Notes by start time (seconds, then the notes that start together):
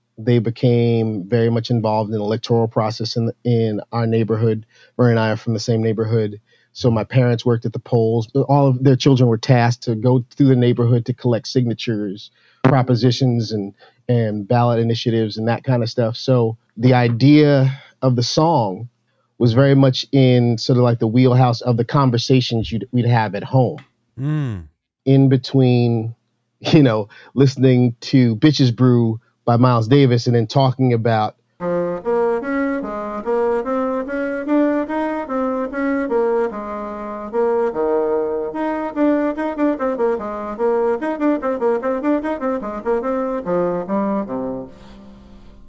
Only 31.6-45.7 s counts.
31.60 F3
32.04 A#3
32.41 C#4
32.82 G#3
33.24 A#3
33.64 C4
34.06 C#4
34.46 D4
34.87 D#4
35.27 C4
35.71 C#4
36.08 A#3
36.51 G#3
37.31 A#3
37.72 D#3
38.52 D#4
38.94 D4
39.36 D#4
39.56 D4
39.78 C4
39.97 A#3
40.18 G#3
40.57 A#3
41.00 D#4
41.19 D4
41.41 C4
41.59 A#3
41.81 C4
42.01 D4
42.22 D#4
42.39 C4
42.61 G#3
42.84 A#3
43.01 C4
43.44 F3
43.87 G3
44.26 C3